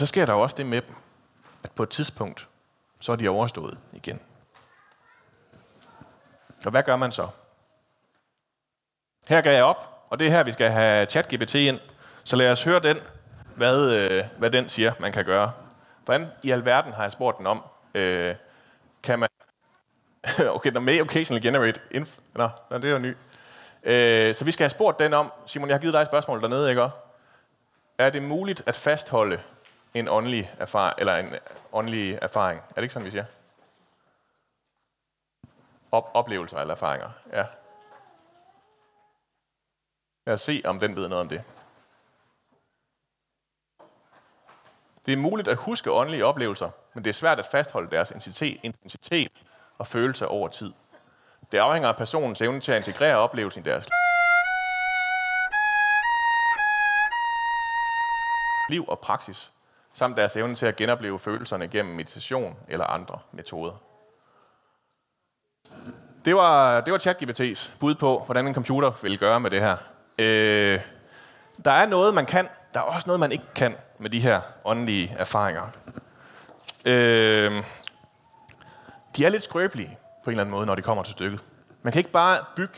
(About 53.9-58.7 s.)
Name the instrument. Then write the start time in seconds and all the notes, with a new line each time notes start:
trumpet
53.90 F5
54.43 F#5
55.51 G#5
56.02 A#5
56.56 G#5
57.10 A#5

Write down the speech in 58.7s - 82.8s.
liv og praksis, samt deres evne til at genopleve følelserne gennem meditation eller andre metoder. Det var, det var ChatGPT's bud på, hvordan en computer ville gøre med det her. Øh, der er noget, man kan. Der er også noget, man ikke kan med de her åndelige erfaringer. Øh, de er lidt skrøbelige på en eller anden måde, når det kommer til stykket. Man kan ikke bare bygge